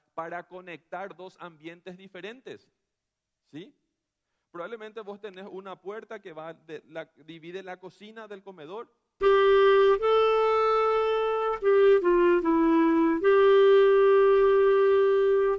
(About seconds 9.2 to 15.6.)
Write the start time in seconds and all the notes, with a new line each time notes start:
9.21 G4
9.98 A4
11.61 G4
12.01 F4
12.41 E4
13.20 G4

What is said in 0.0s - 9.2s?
para conectar dos ambientes diferentes. ¿Sí? Probablemente vos tenés una puerta que va divide la cocina del comedor